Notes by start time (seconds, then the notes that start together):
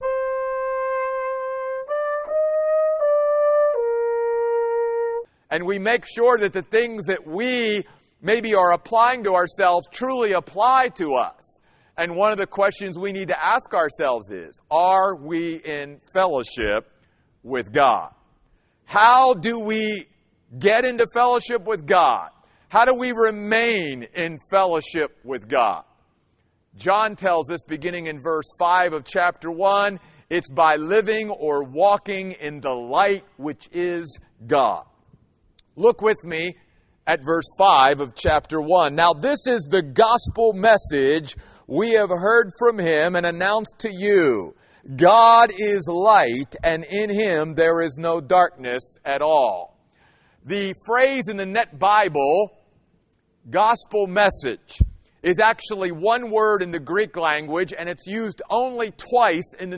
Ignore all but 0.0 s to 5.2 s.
0.01 C5
1.88 D5
2.27 D#5
3.00 D5
3.74 A#4